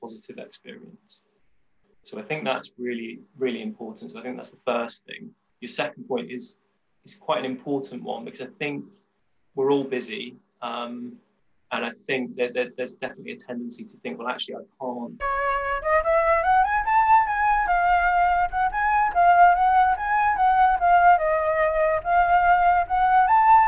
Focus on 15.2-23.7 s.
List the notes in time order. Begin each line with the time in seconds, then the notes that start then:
15.20 C#5
15.82 D#5
16.03 E5
16.43 F#5
16.64 G#5
16.85 A5
17.26 G#5
17.67 F5
18.50 F#5
18.71 G#5
19.13 F5
19.54 F#5
19.96 G#5
20.36 F#5
20.79 F5
21.18 D#5
22.03 F5
22.87 F#5
23.27 A5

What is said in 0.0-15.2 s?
positive experience. So I think that's really, really important. So I think that's the first thing. Your second point is is quite an important one because I think we're all busy. Um, and I think that, that, there's definitely a tendency to think, well, actually, I can't,